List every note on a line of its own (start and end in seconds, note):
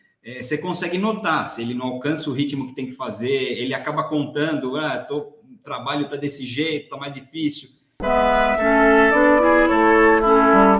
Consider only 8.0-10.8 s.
8.00 8.56 G#3
8.00 8.58 B3
8.00 8.57 B4
8.00 9.11 E5
8.57 9.12 A3
8.57 9.12 C#4
8.57 9.41 A4
9.11 9.67 B3
9.11 9.38 D4
9.11 9.66 D5
9.38 10.22 E4
9.38 9.69 G#4
9.66 10.52 A3
9.66 10.21 A4
9.66 10.22 C#5
10.21 10.78 C#4
10.21 10.76 E4
10.21 10.79 A4
10.52 10.79 G3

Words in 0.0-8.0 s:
é, você consegue notar se ele não alcança o ritmo que tem que fazer, ele acaba contando, ah, tô, o trabalho está desse jeito, está mais difícil.